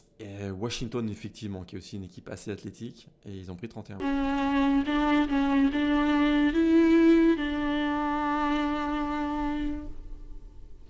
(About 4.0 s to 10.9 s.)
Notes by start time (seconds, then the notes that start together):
4.00 C#4
4.86 D4
5.28 C#4
5.72 D4
6.53 E4
7.37 D4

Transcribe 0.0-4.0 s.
Et Washington, effectivement, qui est aussi une équipe assez athlétique, et ils ont pris 31